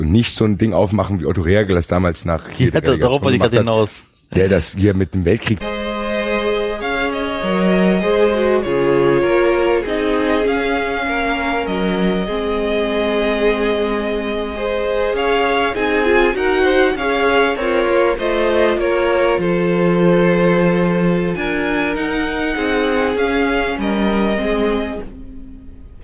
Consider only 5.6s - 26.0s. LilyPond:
<<
  \new Staff \with { instrumentName = "violin" } { \time 4/4 \tempo 4 = 99 dis''2 f''8 dis''4.~ | dis''4 cis''2 dis''4 | f''2 dis''2~ | dis''2.~ dis''8. f''16~ |
f''8. gis''4 fis''4 f''4 cis''16~ | cis''8. dis''4 cis''4 c''4~ c''16~ | c''2 gis''4 fis''4~ | fis''4 f''4 dis''2 | }
  \new Staff \with { instrumentName = "violin" } { \time 4/4 c''2 cis''2 | c''4 gis'4 ais'4 gis'4~ | gis'4 ais'2 gis'4~ | gis'2~ gis'8. c''4 cis''16~ |
cis''8. gis'4 ais'8 c''8 cis''4 f'16~ | f'8. c''4 ais'4 a'4~ a'16~ | a'2 ais'2 | gis'2 ais'4 gis'4 | }
  \new Staff \with { instrumentName = "viola" } { \time 4/4 gis'2. ais'4 | gis'8 fis'8 f'2 dis'4 | cis'2. c'4~ | c'2~ c'8. gis'4~ gis'16~ |
gis'8. dis'8 f'8 fis'4 gis'4 ais'16~ | ais'8. f'2.~ f'16~ | f'2. dis'4~ | dis'4 cis'2 c'4 | }
  \new Staff \with { instrumentName = "cello" } { \time 4/4 gis2 cis'4 fis4 | gis4 cis4 ais4 c'4 | cis'4 ais4 fis4 gis4~ | gis2.~ gis8. cis'16~ |
cis'8. c'4 dis'4 cis'4 c'16~ | c'16 ais8 a4 ais4 f4~ f16~ | f2 d'4 dis'4 | c'4 cis'4 g4 gis4 | }
>>